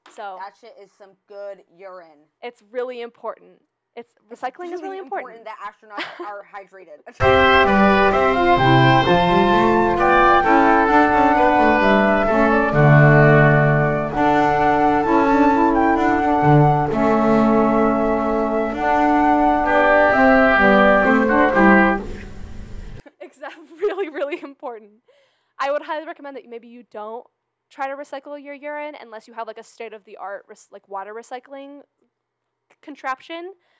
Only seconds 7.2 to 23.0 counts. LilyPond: <<
  \new Staff \with { instrumentName = "flute" } { \time 4/4 \tempo 4 = 130 e''4 d''4 e''8 f''8 g''4 | a''2 g''2 | fis''2 e''4. d''8~ | d''2. fis''4~ |
fis''4 a''4. g''8 fis''4~ | fis''4 e''2.~ | e''4 fis''2 d''4 | e''4 d''4 c''2 | }
  \new Staff \with { instrumentName = "oboe" } { \time 4/4 c''4 b'4 c''2~ | c''2 d''4 a'4~ | a'4 b'2 a'4 | fis'2. a'4~ |
a'1~ | a'1~ | a'2. g'4~ | g'2~ g'8 fis'8 g'4 | }
  \new Staff \with { instrumentName = "saxophone" } { \time 4/4 g'2~ g'8 f'8 e'4 | f'2. e'4 | d'2. cis'4 | a2. d'4~ |
d'4 e'8 d'8 e'4. d'8~ | d'4 cis'2.~ | cis'4 d'2. | c'4 b4 c'8 d'8 e'4 | }
  \new Staff \with { instrumentName = "double bass" } { \time 4/4 c'4 g4 c'4 c4 | f8 g8 a4 b4 cis'4 | d'8 cis'8 b8 a8 g4 a4 | d2. d'4~ |
d'4 cis'2 d'4 | d4 a2.~ | a4 d'2 b4 | c'4 g4 a4 g4 | }
>>